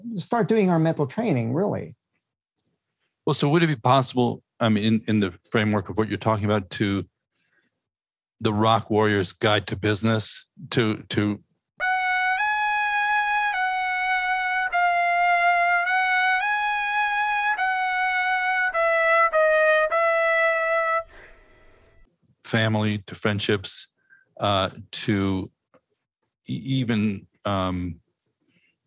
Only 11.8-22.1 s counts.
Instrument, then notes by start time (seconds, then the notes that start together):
trumpet
11.80 F#5
12.38 G#5
13.53 F#5
14.72 F5
15.85 F#5
16.40 G#5
17.57 F#5
18.73 E5
19.32 D#5
19.90 E5